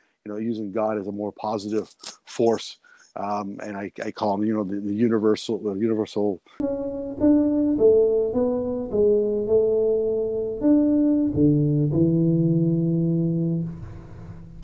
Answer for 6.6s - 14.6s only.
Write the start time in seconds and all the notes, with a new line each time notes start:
6.60 C#4
7.20 D4
7.78 A3
8.33 B3
8.91 G#3
9.47 A3
10.61 D4
11.34 D3
11.92 E3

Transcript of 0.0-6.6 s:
you know using God as a more positive force. Um, and I, I call him, you know, the, the universal, the universal